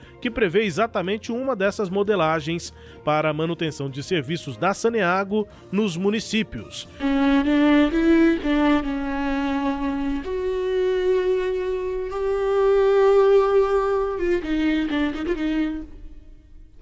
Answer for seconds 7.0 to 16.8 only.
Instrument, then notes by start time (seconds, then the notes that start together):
viola
7.00 C#4
7.44 D4
7.91 E4
8.42 D4
8.83 C#4
10.24 F#4
12.10 G4
14.18 F4
14.42 D#4
14.90 D4
15.14 D#4
15.26 F4
15.35 D#4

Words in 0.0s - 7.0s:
que prevê exatamente uma dessas modelagens para a manutenção de serviços da Saneago nos municípios.